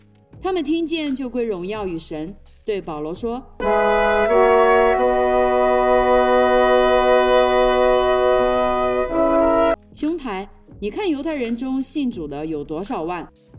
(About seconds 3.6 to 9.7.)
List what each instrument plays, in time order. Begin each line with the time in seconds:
3.60 bassoon G#3, saxophone G#4, oboe B4, flute E5
4.27 bassoon A#3, saxophone F#4, oboe C#5
4.95 bassoon B3, oboe B4, flute D#5
8.35 bassoon B2
9.05 bassoon C#3, saxophone E4, flute E5
9.40 oboe A#4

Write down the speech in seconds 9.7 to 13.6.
：“兄台，你看犹太人中信主的有多少万，